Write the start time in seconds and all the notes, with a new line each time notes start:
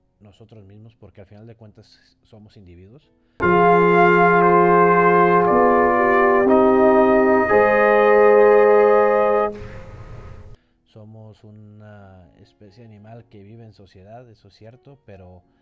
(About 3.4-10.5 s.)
3.40 F3 F4 G#4 F5
4.41 C5
5.46 B3 D5
5.96 G4
6.44 C4 D#4 D#5
7.48 G#3 G#4 C5